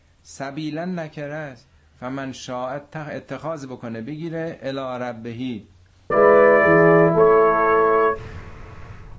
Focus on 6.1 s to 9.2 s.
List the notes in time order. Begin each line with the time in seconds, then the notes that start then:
6.10 G#3 E4 B4 D5
6.61 E3 G#4
7.14 A3 A4 C#5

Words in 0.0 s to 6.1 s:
سبیلا نکره است. فمن شاء اتخاذ بکنه بگیره الی ربهی.